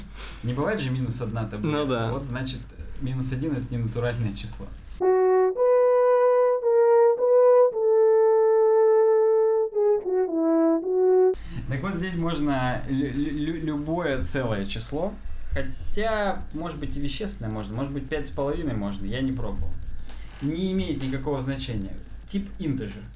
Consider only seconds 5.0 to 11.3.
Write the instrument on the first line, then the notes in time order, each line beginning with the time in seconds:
horn
5.00 F#4
5.55 B4
6.62 A#4
7.18 B4
7.72 A4
9.72 G#4
10.04 F#4
10.27 E4
10.82 F#4